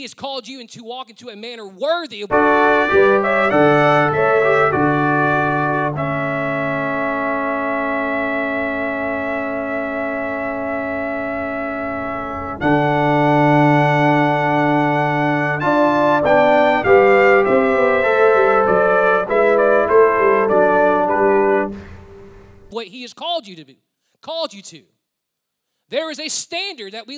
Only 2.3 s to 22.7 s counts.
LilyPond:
<<
  \new Staff \with { instrumentName = "trumpet" } { \time 4/4 \tempo 4 = 99 d''4. e''8 fis''4 e''4 | d''2 e''2~ | e''1~ | e''1~ |
e''4 fis''2.~ | fis''2 a''4 g''4 | f''4 e''2 d''4 | e''8 d''8 c''4 d''4 b'4 | }
  \new Staff \with { instrumentName = "horn" } { \time 4/4 a'4 b'8 cis''8 d''4 cis''4 | a'1~ | a'1~ | a'1~ |
a'1~ | a'2 d''2 | b'4 c''2. | b'4 a'2 g'4 | }
  \new Staff \with { instrumentName = "trombone" } { \time 4/4 fis'4 g'4 a'4. g'8 | fis'2 cis'2~ | cis'1~ | cis'1~ |
cis'4 d'2.~ | d'2 f'4 d'4 | g'2 a'2 | e'2 d'2 | }
  \new Staff \with { instrumentName = "tuba" } { \time 4/4 d'4 g4 d4 a4 | d2 a2~ | a1~ | a1~ |
a4 d2.~ | d2 d'4 b4 | g4 c'8 b8 a8 g8 fis4 | gis4 a8 g8 fis4 g4 | }
>>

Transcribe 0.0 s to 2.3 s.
has called you into walk into a manner worthy of